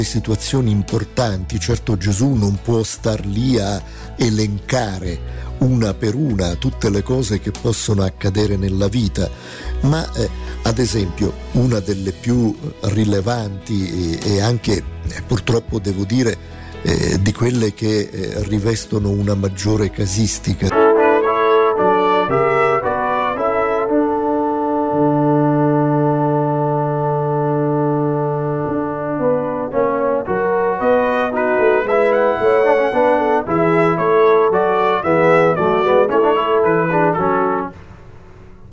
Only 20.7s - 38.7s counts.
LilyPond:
<<
  \new Staff \with { instrumentName = "trumpet" } { \time 4/4 \tempo 4 = 113 a'8 b'8 cis''4 d''4 e''4 | d''4 e''4 fis''2~ | fis''1~ | fis''1~ |
fis''2. dis''4 | b'4 e''8 fis''2~ fis''8 | e''4 cis''4 d''4 e''4 | d''4 cis''4 b'4 a'4 | }
  \new Staff \with { instrumentName = "horn" } { \time 4/4 e'4 a'2 ais'4 | b'4 a'2.~ | a'1~ | a'1 |
b'4 cis''4 ais'4 b'4 | fis'4 b'4 cis''4 b'8 a'8 | gis'4 a'2 gis'4 | fis'4 e'8 a'4 gis'8 fis'4 | }
  \new Staff \with { instrumentName = "trombone" } { \time 4/4 cis'8 d'8 e'4 d'4 g'4 | fis'4 e'4 d'2~ | d'1~ | d'1~ |
d'4 cis'4 fis'2 | dis'4 e'4. d'16 cis'16 d'4 | e'2 fis'4 b4 | a8 b8 cis'16 d'16 e'4 d'8 cis'4 | }
  \new Staff \with { instrumentName = "tuba" } { \time 4/4 a2 fis4 cis4 | b4 cis'4 d'2 | d1~ | d2. d'4 |
b4 ais4 fis4 b4~ | b8 a8 gis4 a4 b4 | e4 a4 fis4 e4 | fis8 gis8 a4 e4 fis4 | }
>>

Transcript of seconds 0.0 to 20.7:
situazioni importanti. Certo Gesù non può star lì a elencare una per una tutte le cose che possono accadere nella vita, ma eh, ad esempio una delle più rilevanti e, e anche eh, purtroppo devo dire eh, di quelle che eh, rivestono una maggiore casistica,